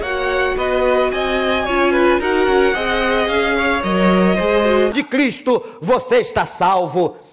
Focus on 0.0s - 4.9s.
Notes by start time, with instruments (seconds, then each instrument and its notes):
0.00 cello A#3, viola F#4, violin C#5 F#5
0.56 cello B3, violin B4 D#5
1.11 cello C4, violin D#5 G#5
1.65 cello C#4, viola F4, violin C#5
1.92 violin B4
2.19 cello D#4, viola F#4, violin A#4 F#5
2.46 cello C#4
2.74 cello C4, viola G#4, violin D#5
3.27 cello C#4, violin F5
3.57 violin C#5
3.83 cello F#3, viola A#4, violin D#5
4.35 cello G#3, viola G#4, violin C5
4.64 viola F#4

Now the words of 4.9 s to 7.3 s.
de Cristo, você está salvo.